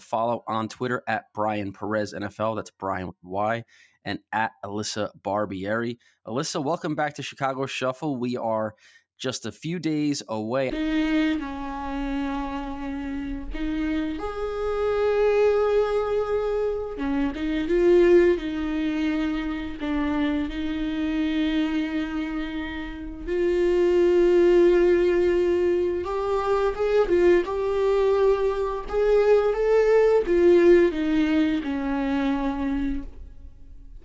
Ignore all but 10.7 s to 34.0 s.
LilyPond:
\new Staff \with { instrumentName = "viola" } { \time 4/4 \tempo 4 = 86 dis'4 cis'2. | dis'4 gis'2.~ | gis'4 cis'8 dis'8 f'4 dis'4~ | dis'4 d'4 dis'2~ |
dis'2 f'2~ | f'2 g'4 gis'8 f'8 | g'2 gis'4 a'4 | f'4 dis'4 cis'2 | }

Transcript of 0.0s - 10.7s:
a follow on Twitter at Bryan Perez NFL. That's Bryan with Y and at Alyssa Barbieri. Alyssa, welcome back to Chicago Shuffle. We are just a few days away.